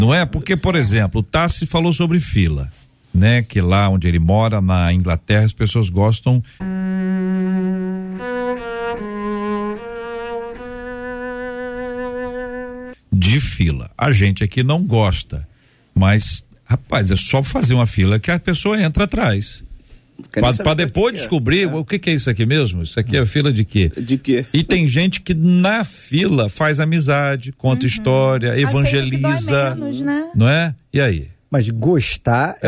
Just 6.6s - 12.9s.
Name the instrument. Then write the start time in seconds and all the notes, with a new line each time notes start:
cello
6.60 F#3
8.19 B3
8.57 A#3
8.97 G#3
9.77 A#3
10.57 B3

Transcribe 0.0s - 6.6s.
Não é? Porque, por exemplo, o Tassi falou sobre fila, né? Que lá onde ele mora, na Inglaterra, as pessoas gostam